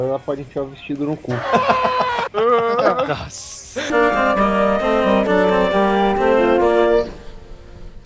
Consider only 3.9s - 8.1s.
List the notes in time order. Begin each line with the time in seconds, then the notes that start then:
3.90 A#3 D4 D5 F5
4.11 G#3 C4
4.34 G3 A#3 D#5
4.80 A3 C4 C5
5.03 G3 A#4
5.24 F#3 D4 A4 D5
5.49 C4
5.71 G3 A#3 G4
6.16 A3 C4 C5
6.36 F4
6.59 A#3 D5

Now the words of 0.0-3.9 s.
ela pode enfiar o vestido no cu. Nossa.